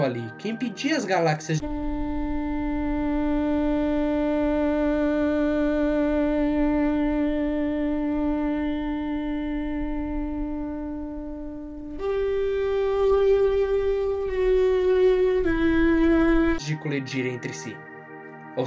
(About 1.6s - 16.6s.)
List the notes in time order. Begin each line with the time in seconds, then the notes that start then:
1.60 D4
11.98 G4
14.29 F#4
15.44 E4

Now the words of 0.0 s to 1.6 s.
ali que impedia as galáxias